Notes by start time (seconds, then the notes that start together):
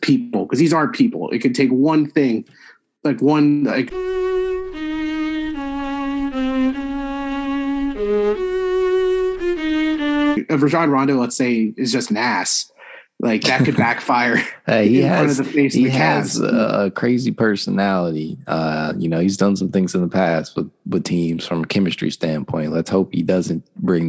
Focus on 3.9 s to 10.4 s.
3.91 F#4
4.73 D#4
5.54 C#4
6.31 C4
6.73 C#4
7.95 G#3
8.35 F#4
9.40 F4
9.56 D#4
9.98 D4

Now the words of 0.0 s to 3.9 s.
people, because these are people. It could take one thing, like one, like